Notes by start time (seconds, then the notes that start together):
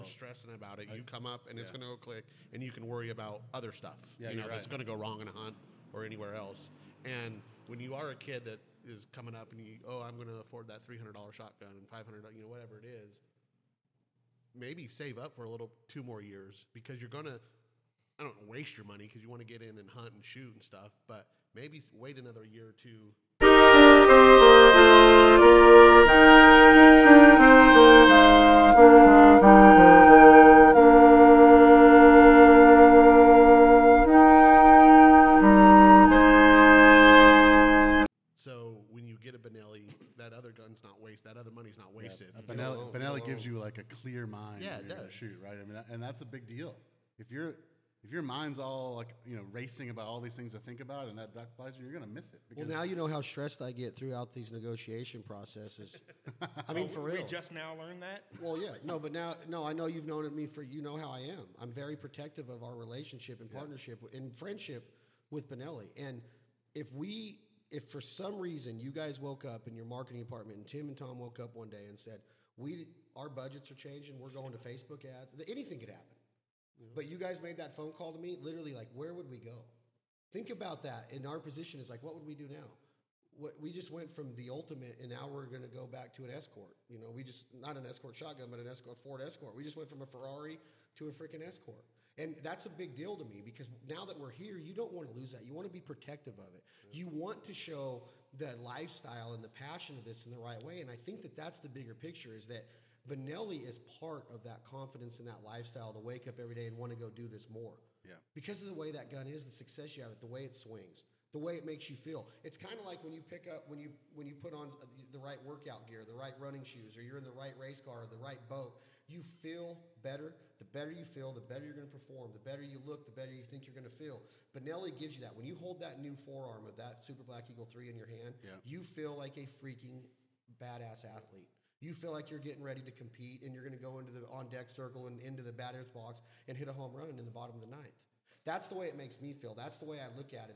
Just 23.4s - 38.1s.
23.40 D#4 G4 A#4 D#5
23.73 D4
24.08 C4 C5
24.39 A#3
24.73 A3 F4
25.37 A#3 A#4 D5
26.05 D#3 D#4 G5
26.74 D#4
27.04 D4
27.38 C4 C5
27.73 A#3
28.07 G#3 F5
28.74 A#3 D4 A#4
29.05 G#3
29.40 G3 D#4 G5
29.75 F3
30.06 D#3
30.73 A#3 D4 F5
34.04 D#4 G5
35.41 G3 A#5
36.06 G#3 C5 G#5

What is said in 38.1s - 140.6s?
So when you get a Benelli, that other gun's not wasted. That other money's not wasted. You Benelli. Benelli gives you like a clear mind. Yeah, it does. Shoot right. I mean, and that's a big deal. If you're if your mind's all like you know racing about all these things to think about, and that duck flies you, you're gonna miss it. well, now you know how stressed I get throughout these negotiation processes. I mean, for oh, real. We just now learned that. Well, yeah, no, but now, no, I know you've known me for, you know how I am. I'm very protective of our relationship and partnership and friendship with Benelli. And if we, if for some reason you guys woke up in your marketing department and Tim and Tom woke up one day and said, we, our budgets are changing, we're going to Facebook ads, anything could happen. Mm-hmm. But you guys made that phone call to me, literally, like, where would we go? Think about that. In our position, it's like, what would we do now? What we just went from the ultimate, and now we're going to go back to an escort. You know, we just not an escort shotgun, but an escort Ford Escort. We just went from a Ferrari to a freaking escort, and that's a big deal to me because now that we're here, you don't want to lose that. You want to be protective of it. Mm-hmm. You want to show the lifestyle and the passion of this in the right way, and I think that that's the bigger picture. Is that Benelli is part of that confidence and that lifestyle to wake up every day and want to go do this more. Yeah. Because of the way that gun is, the success you have it, the way it swings, the way it makes you feel. It's kind of like when you pick up when you when you put on uh, the right workout gear, the right running shoes, or you're in the right race car, or the right boat. You feel better. The better you feel, the better you're going to perform. The better you look, the better you think you're going to feel. Benelli gives you that. When you hold that new forearm of that Super Black Eagle 3 in your hand, Yeah. you feel like a freaking badass athlete. You feel like you're getting ready to compete and you're going to go into the on deck circle and into the batter's box and hit a home run in the bottom of the ninth. That's the way it makes me feel. That's the way I look at it.